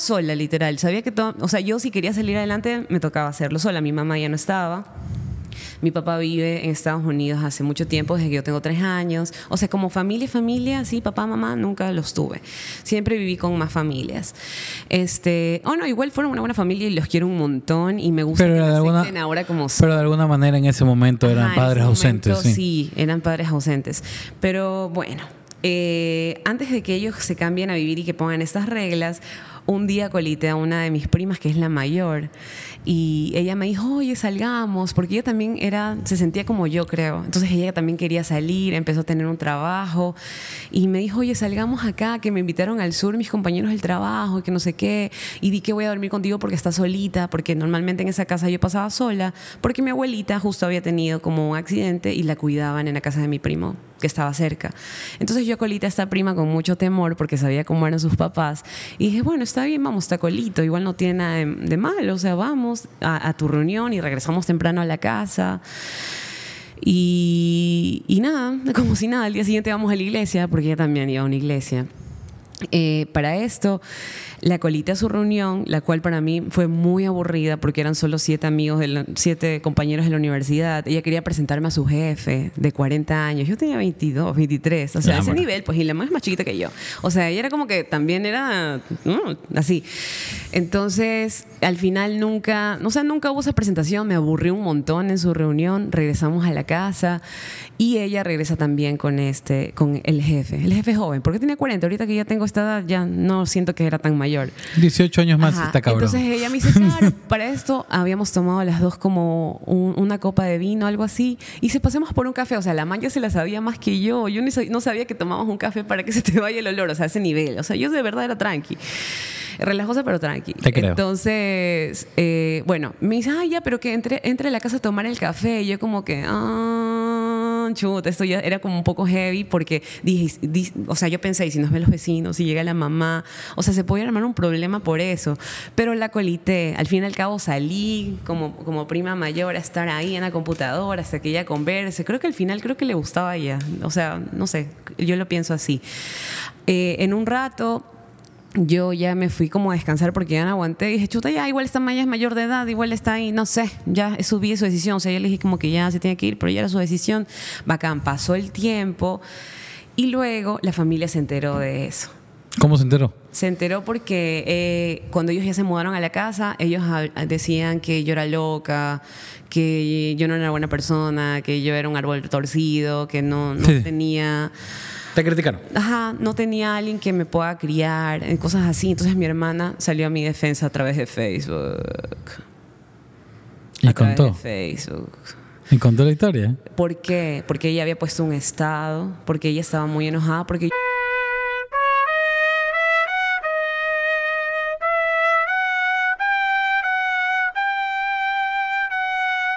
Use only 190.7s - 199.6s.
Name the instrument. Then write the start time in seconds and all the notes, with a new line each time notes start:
trumpet
190.70 B4
191.72 C#5
192.05 D#5
192.72 E5
193.06 F#5
193.42 D#5
194.80 E5
195.46 F#5
196.18 G5
196.82 F#5
197.54 G5
198.90 F#5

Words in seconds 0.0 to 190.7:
sola, literal. Sabía que todo, o sea, yo si quería salir adelante me tocaba hacerlo sola. Mi mamá ya no estaba. Mi papá vive en Estados Unidos hace mucho tiempo, desde que yo tengo tres años. O sea, como familia, familia, sí, papá, mamá, nunca los tuve. Siempre viví con más familias. Este, oh no, igual fueron una buena familia y los quiero un montón y me gusta Pero que de alguna, ahora como son. pero de alguna manera en ese momento eran Ajá, padres ese ausentes. momento, sí. eran padres ausentes. Pero bueno, eh, antes de que ellos se cambien a vivir y que pongan estas reglas, un día colité a una de mis primas, que es la mayor, y ella me dijo, oye, salgamos, porque ella también era, se sentía como yo, creo. Entonces ella también quería salir, empezó a tener un trabajo, y me dijo, oye, salgamos acá, que me invitaron al sur mis compañeros del trabajo, que no sé qué, y di que voy a dormir contigo porque estás solita, porque normalmente en esa casa yo pasaba sola, porque mi abuelita justo había tenido como un accidente y la cuidaban en la casa de mi primo que estaba cerca. Entonces yo colita a esta prima con mucho temor porque sabía cómo eran sus papás y dije, bueno, está bien, vamos, está colito, igual no tiene nada de, de malo, o sea, vamos a, a tu reunión y regresamos temprano a la casa. Y, y nada, como si nada, al día siguiente vamos a la iglesia, porque ella también iba a una iglesia. Eh, para esto, la colita a su reunión, la cual para mí fue muy aburrida porque eran solo siete amigos, de la- siete compañeros de la universidad. Ella quería presentarme a su jefe de 40 años. Yo tenía 22, 23, o sea, a ese nivel, pues, y la más es más chiquita que yo. O sea, ella era como que también era mm, así. Entonces, al final nunca, o sea, nunca hubo esa presentación, me aburrí un montón en su reunión, regresamos a la casa y ella regresa también con este, con el jefe, el jefe joven, porque tenía 40, ahorita que ya tengo esta edad ya no siento que era tan mayor. 18 años más Ajá. está cabrón. Entonces ella me dice, claro, para esto habíamos tomado las dos como un- una copa de vino, algo así, y se pasemos por un café. O sea, la man ya se la sabía más que yo. Yo no sabía que tomabas un café para que se te vaya el olor, o sea, a ese nivel. O sea, yo de verdad era tranqui. Relajosa, pero tranqui. Te creo. Entonces, eh, bueno, me dice, ah, ya, pero que entre, entre a la casa a tomar el café. Y yo como que, ah, chuta, esto ya era como un poco heavy porque dije, di- o sea, yo pensé, y si nos ven los vecinos, si llega la mamá, o sea, se podía armar un problema por eso. Pero la colité, al fin y al cabo salí como, como prima mayor a estar ahí en la computadora hasta que ella converse. Creo que al final creo que le gustaba a ella. O sea, no sé, yo lo pienso así. Eh, en un rato yo ya me fui como a descansar porque ya no aguanté. Y dije, chuta, ya, igual esta Maya es mayor de edad, igual está ahí, no sé, ya es su decisión. O sea, yo le dije como que ya se tiene que ir, pero ya era su decisión. Bacán, pasó el tiempo y luego la familia se enteró de eso. ¿Cómo se enteró? Se enteró porque eh, cuando ellos ya se mudaron a la casa, ellos decían que yo era loca, que yo no era buena persona, que yo era un árbol torcido, que no, no Sí. tenía Te criticaron. ajá, no tenía alguien que me pueda criar, eh, cosas así. Entonces mi hermana salió a mi defensa a través de Facebook. Y a través contó. de Facebook. Y contó la historia. ¿Por qué? Porque ella había puesto un estado, porque ella estaba muy enojada, porque